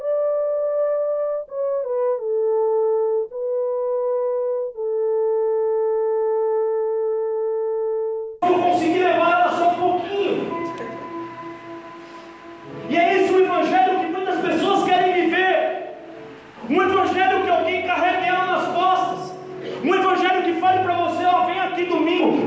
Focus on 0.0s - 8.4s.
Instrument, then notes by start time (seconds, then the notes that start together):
horn
0.00 D5
1.48 C#5
1.84 B4
2.18 A4
3.31 B4
4.74 A4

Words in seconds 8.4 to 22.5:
que eu consegui levar ela só um pouquinho. E é esse o evangelho que muitas pessoas querem viver. Um evangelho que alguém carregue ela nas costas. Um evangelho que fale para você, ó, vem aqui domingo,